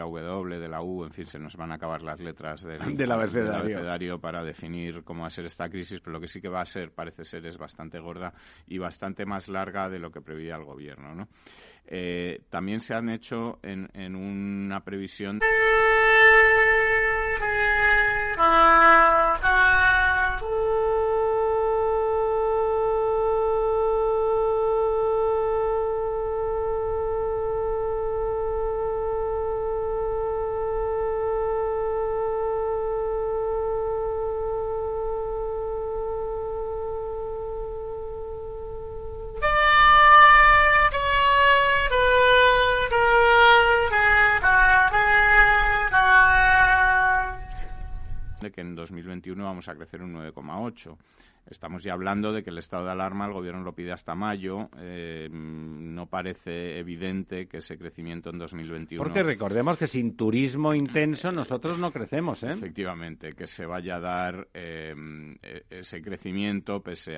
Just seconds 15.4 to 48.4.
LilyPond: \new Staff \with { instrumentName = "oboe" } { \time 4/4 \tempo 4 = 60 a'2 gis'4 e'4 | fis'4 a'2.~ | a'1~ | a'1~ |
a'1~ | a'1 | d''4. cis''4 b'4 ais'8~ | ais'8 gis'8 fis'8 gis'4 fis'4. | }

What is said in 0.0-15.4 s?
W, de la U, en fin, se nos van a acabar las letras del, del, abecedario. del abecedario para definir cómo va a ser esta crisis, pero lo que sí que va a ser, parece ser, es bastante gorda y bastante más larga de lo que preveía el gobierno, ¿no? Eh, también se han hecho en, en una previsión